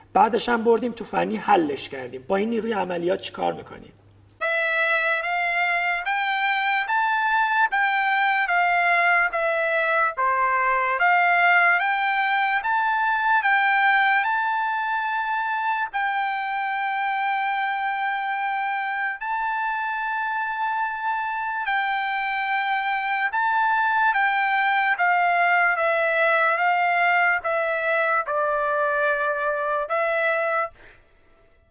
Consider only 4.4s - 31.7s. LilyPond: \new Staff \with { instrumentName = "trumpet" } { \time 4/4 \tempo 4 = 73 e''4 f''4 g''4 a''4 | g''4 f''4 e''4 c''4 | f''4 g''4 a''4 g''4 | a''2 g''2~ |
g''2 a''2~ | a''4 g''2 a''4 | g''4 f''4 e''4 f''4 | e''4 d''2 e''4 | }